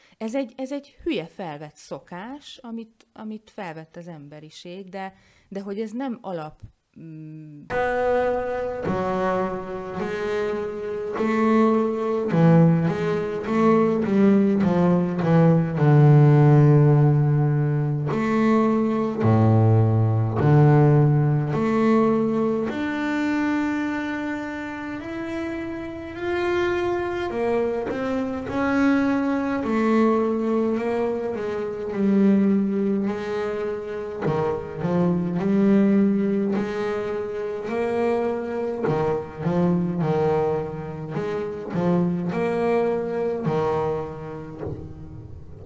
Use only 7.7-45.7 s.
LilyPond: \new Staff \with { instrumentName = "double bass" } { \time 4/4 \tempo 4 = 52 b4 fis4 gis4 a4 | e8 gis8 a8 g8 f8 e8 d4~ | d4 a4 a,4 d4 | a4 d'2 e'4 |
f'4 ais8 c'8 cis'4 a4 | ais8 gis8 g4 gis4 dis8 f8 | g4 gis4 ais4 dis8 f8 | dis4 gis8 f8 ais4 dis4 | }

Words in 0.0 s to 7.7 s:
Ez egy, ez egy hülye felvett szokás, amit, amit felvett az emberiség, de, de hogy ez nem alap mm,